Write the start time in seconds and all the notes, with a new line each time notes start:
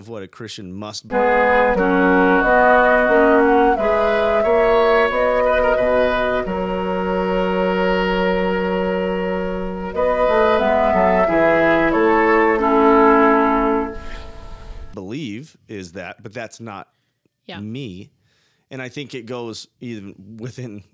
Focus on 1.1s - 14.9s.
1.10 G#3 B3 G#4 B4
1.74 F#3 C#4 F#4 A#4
2.41 B3 D#5
3.08 A#3 C#4
3.45 F#5
3.75 G#3 G#4 B4 E5
4.43 A#3 F#4 C#5
5.10 B3 D#5
5.45 B4
5.62 A#4
5.76 B2 B4
6.45 F#3 A#4 C#5
9.93 B3 B4 D#5
10.28 A3
10.57 G#3 B3 E5
10.93 F#3 A4
11.27 E3 E4 G#4
11.91 A3 A4 C#5
12.58 C#4 E4 A4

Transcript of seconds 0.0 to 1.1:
of what a Christian must